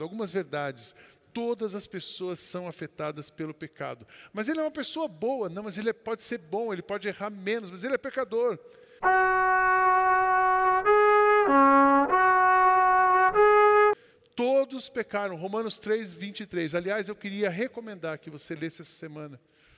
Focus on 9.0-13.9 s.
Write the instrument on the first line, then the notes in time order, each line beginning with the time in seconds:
trombone
9.03 F#4
10.85 G#4
11.47 C#4
12.09 F#4
13.33 G#4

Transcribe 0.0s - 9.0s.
Algumas verdades, todas as pessoas são afetadas pelo pecado. Mas ele é uma pessoa boa, não, mas ele é, pode ser bom, ele pode errar menos, mas ele é pecador.